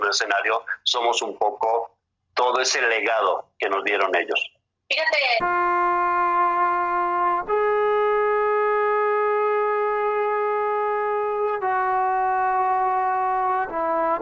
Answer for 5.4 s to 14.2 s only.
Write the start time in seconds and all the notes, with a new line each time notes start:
5.40 F4
7.48 G#4
11.61 F#4
13.69 E4